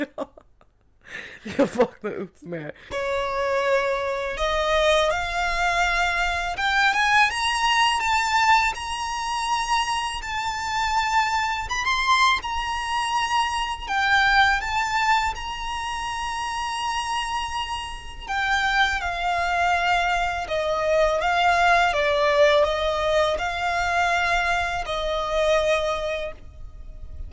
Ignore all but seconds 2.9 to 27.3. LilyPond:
\new Staff \with { instrumentName = "violin" } { \time 4/4 \tempo 4 = 82 cis''2 dis''4 f''4~ | f''4 g''8 gis''8 ais''4 a''4 | ais''2 a''2 | b''16 c'''8. ais''2 g''4 |
a''4 ais''2.~ | ais''4 g''4 f''2 | dis''4 f''4 d''4 dis''4 | f''2 dis''2 | }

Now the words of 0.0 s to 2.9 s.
ja. Jag vaknar upp med